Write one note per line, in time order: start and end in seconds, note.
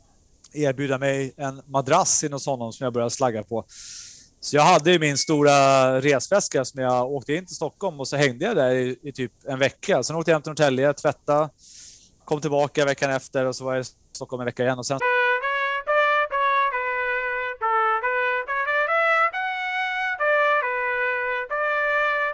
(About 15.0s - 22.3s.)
15.00 15.41 B4
15.41 15.84 C#5
15.86 16.29 D5
16.30 16.71 C#5
16.71 17.58 B4
17.61 18.02 A4
18.02 18.45 B4
18.47 18.66 C#5
18.66 18.87 D5
18.87 19.30 E5
19.33 20.19 F#5
20.19 20.62 D5
20.62 21.48 B4
21.50 22.33 D5